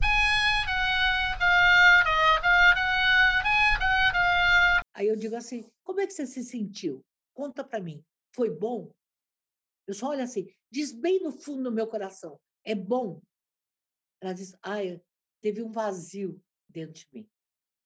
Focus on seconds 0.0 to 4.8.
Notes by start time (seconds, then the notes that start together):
0.02 G#5
0.66 F#5
1.39 F5
2.04 D#5
2.42 F5
2.75 F#5
3.44 G#5
3.79 F#5
4.13 F5